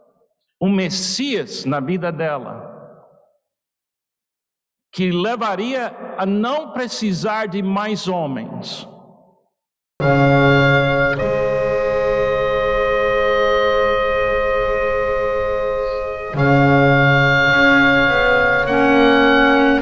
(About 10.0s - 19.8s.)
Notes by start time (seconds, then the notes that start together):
10.00 C#3 G#4 C#5 F5
11.16 G#3 C5 D#5
16.34 C#3 C#5 F5
17.50 C#4
18.07 B3
18.65 A#3 C#4 F#5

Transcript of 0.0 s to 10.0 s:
um Messias na vida dela, que levaria a não precisar de mais homens,